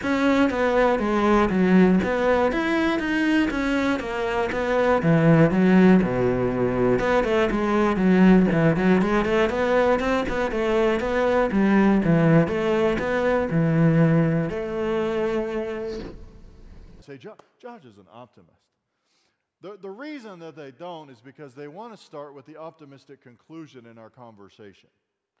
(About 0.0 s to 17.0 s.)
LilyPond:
\new Staff \with { instrumentName = "cello" } { \time 4/4 \tempo 4 = 120 cis'4 b4 gis4 fis4 | b4 e'4 dis'4 cis'4 | ais4 b4 e4 fis4 | b,2 b8 a8 gis4 |
fis4 e8 fis8 gis8 a8 b4 | c'8 b8 a4 b4 g4 | e4 a4 b4 e4~ | e4 a2. | }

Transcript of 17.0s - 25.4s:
say, Josh is an optimist. The, the reason that they don't is because they want to start with the optimistic conclusion in our conversation.